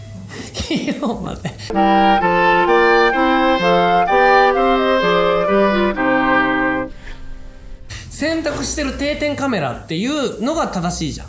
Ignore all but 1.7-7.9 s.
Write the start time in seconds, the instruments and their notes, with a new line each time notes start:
1.70 bassoon G3, clarinet E4, oboe A#4, flute G5
2.18 bassoon F3, clarinet F4, oboe A4, flute A5
2.65 bassoon A#3, oboe D5, flute G5
3.12 bassoon C4, clarinet E4, oboe C5
3.58 bassoon F3, clarinet A4, flute F5
4.06 bassoon B3, clarinet G4, oboe D5, flute G5
4.53 bassoon C4, oboe C5, flute F5
4.77 flute D#5
4.98 bassoon F3, clarinet G#4, flute D5
5.46 bassoon G3, clarinet G4, oboe B4
5.71 clarinet F4
5.92 bassoon C3, clarinet D#4, oboe G4, flute C5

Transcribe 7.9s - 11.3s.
選択してる定点カメラっていうのが正しいじゃん。